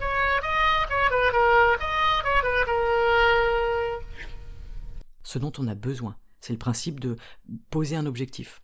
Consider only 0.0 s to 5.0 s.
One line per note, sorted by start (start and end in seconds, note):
0.00 0.42 C#5
0.42 0.86 D#5
0.89 1.10 C#5
1.10 1.32 B4
1.32 1.77 A#4
1.80 2.23 D#5
2.23 2.43 C#5
2.43 2.65 B4
2.66 4.01 A#4